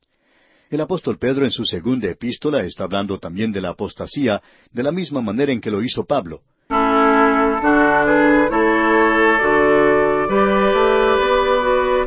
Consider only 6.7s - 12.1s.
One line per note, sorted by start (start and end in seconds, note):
6.70 7.59 A3
6.70 7.58 C#4
6.70 7.61 E4
6.70 8.04 A4
7.61 8.50 D3
7.61 8.48 D4
7.61 8.05 F#4
8.05 8.50 G#4
8.05 8.50 B4
8.48 9.39 A3
8.48 9.38 E4
8.48 10.29 A4
8.48 9.38 C#5
9.38 10.27 D3
9.38 10.28 F#4
9.38 12.06 D5
10.27 10.72 G3
10.27 11.60 G4
10.27 12.06 B4
10.73 11.17 A3
11.19 12.06 B3
11.60 12.05 F#4